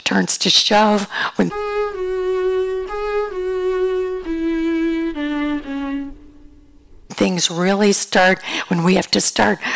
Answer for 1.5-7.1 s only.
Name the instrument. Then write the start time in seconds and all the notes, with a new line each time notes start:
viola
1.50 G#4
1.94 F#4
2.88 G#4
3.30 F#4
4.25 E4
5.14 D4
5.64 C#4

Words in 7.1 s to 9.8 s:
things really start, when we have to start